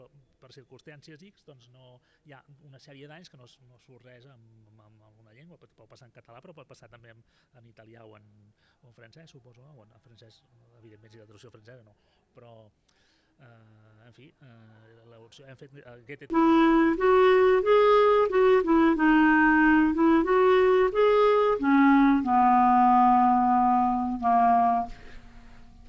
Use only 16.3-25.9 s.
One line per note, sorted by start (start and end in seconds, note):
16.30 16.96 E4
16.97 17.62 F#4
17.62 18.28 G#4
18.29 18.62 F#4
18.63 18.95 E4
18.95 19.94 D#4
19.94 20.23 E4
20.23 20.89 F#4
20.92 21.57 G#4
21.58 22.23 C#4
22.23 24.20 B3
24.20 24.86 A#3